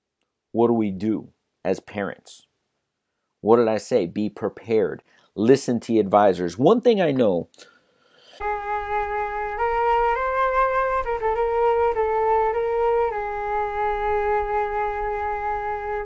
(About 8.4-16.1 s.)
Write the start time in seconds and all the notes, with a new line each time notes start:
8.40 G#4
9.58 A#4
10.15 C5
11.04 A#4
11.20 A4
11.35 A#4
11.95 A4
12.53 A#4
13.11 G#4